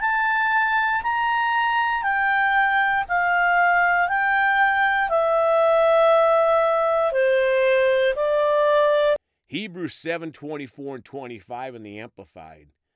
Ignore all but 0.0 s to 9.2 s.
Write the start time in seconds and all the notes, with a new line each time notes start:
0.00 A5
1.02 A#5
2.02 G5
3.08 F5
4.08 G5
5.09 E5
7.12 C5
8.15 D5